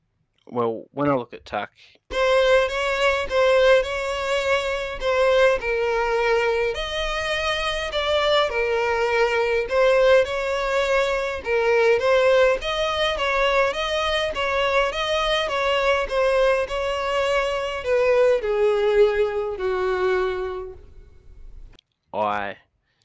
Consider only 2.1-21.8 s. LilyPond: \new Staff \with { instrumentName = "violin" } { \time 4/4 \tempo 4 = 103 c''4 cis''4 c''4 cis''4~ | cis''4 c''4 ais'2 | dis''2 d''4 ais'4~ | ais'4 c''4 cis''2 |
ais'4 c''4 dis''4 cis''4 | dis''4 cis''4 dis''4 cis''4 | c''4 cis''2 b'4 | gis'2 fis'2 | }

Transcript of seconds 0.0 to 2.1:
Well, when I look at Tuck,